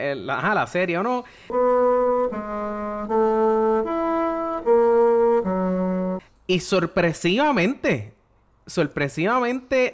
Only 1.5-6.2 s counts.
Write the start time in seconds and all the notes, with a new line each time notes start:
1.50 B3
2.31 G#3
3.08 A3
3.84 E4
4.64 A#3
5.43 F#3